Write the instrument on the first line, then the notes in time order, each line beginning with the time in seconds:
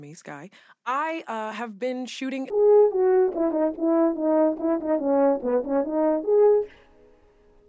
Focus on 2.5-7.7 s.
horn
2.50 G#4
2.90 F#4
3.34 E4
3.51 D#4
3.77 E4
4.15 D#4
4.59 E4
4.80 D#4
4.98 C#4
5.42 B3
5.64 C#4
5.84 D#4
6.23 G#4